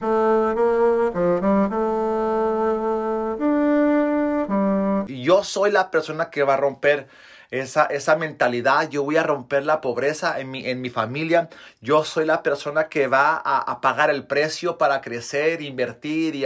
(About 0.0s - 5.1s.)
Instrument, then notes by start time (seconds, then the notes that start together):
bassoon
0.01 A3
0.55 A#3
1.14 F3
1.40 G3
1.69 A3
3.37 D4
4.48 G3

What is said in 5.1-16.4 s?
Y yo soy la persona que va a romper esa, esa mentalidad. Yo voy a romper la pobreza en mi, en mi familia. Yo soy la persona que va a, a pagar el precio para crecer, invertir y